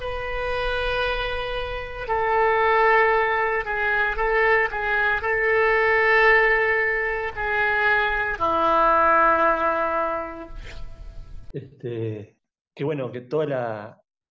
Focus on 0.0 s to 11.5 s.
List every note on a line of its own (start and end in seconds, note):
0.00 2.07 B4
2.07 3.65 A4
3.65 4.16 G#4
4.16 4.68 A4
4.70 5.21 G#4
5.21 7.32 A4
7.35 8.38 G#4
8.38 10.49 E4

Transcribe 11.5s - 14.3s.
Este, que bueno, que toda la,